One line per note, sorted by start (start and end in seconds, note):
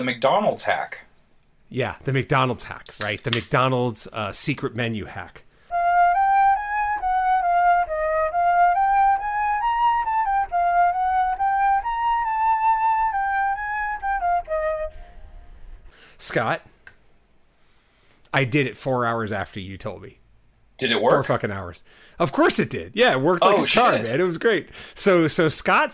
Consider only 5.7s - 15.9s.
5.70 6.14 F5
6.14 6.55 G5
6.55 6.99 G#5
7.00 7.42 F#5
7.42 7.86 F5
7.87 8.30 D#5
8.31 8.74 F5
8.74 9.18 G5
9.18 9.60 G#5
9.60 10.04 A#5
10.05 10.25 A5
10.25 10.47 G5
10.51 10.92 F5
10.92 11.35 F#5
11.38 11.81 G5
11.83 12.24 A#5
12.24 13.12 A5
13.12 13.55 G5
13.55 13.98 G#5
14.01 14.20 G5
14.20 14.42 F5
14.47 14.90 D#5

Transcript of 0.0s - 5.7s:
McDonald's hack. Yeah, the McDonald's hack, right? The McDonald's uh, secret menu hack.